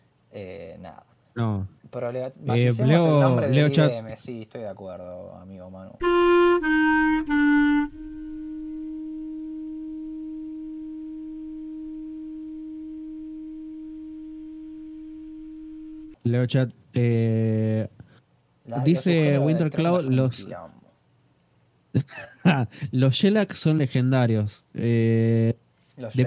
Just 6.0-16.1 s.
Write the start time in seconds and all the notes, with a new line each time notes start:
6.01 F4
6.60 D#4
7.27 D4
7.86 D#4